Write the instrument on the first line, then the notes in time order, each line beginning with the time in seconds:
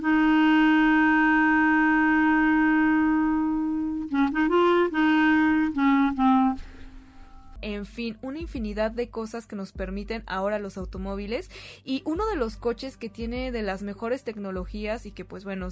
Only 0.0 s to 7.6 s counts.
clarinet
0.00 D#4
4.08 C#4
4.31 D#4
4.48 F4
4.90 D#4
5.72 C#4
6.14 C4